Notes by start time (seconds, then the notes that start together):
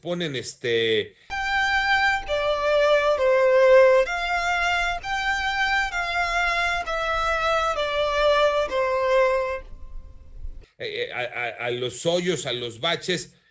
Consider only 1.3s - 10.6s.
1.30 G5
2.27 D5
3.18 C5
4.06 F5
5.03 G5
5.91 F5
6.86 E5
7.75 D5
8.69 C5